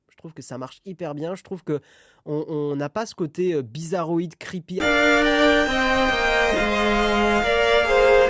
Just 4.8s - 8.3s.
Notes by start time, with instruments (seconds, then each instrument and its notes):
4.80 cello D4, viola A#4, violin D5 F5
5.24 violin G5
5.66 cello C4, viola C5, violin D#5
6.09 cello A#3
6.55 cello G#3, violin F5
7.42 cello A#3, viola A#4, violin D5
7.84 viola G#4, violin C5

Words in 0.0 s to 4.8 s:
Je trouve que ça marche hyper bien. Je trouve que on n'a pas ce côté euh, bizarroïde, creepy.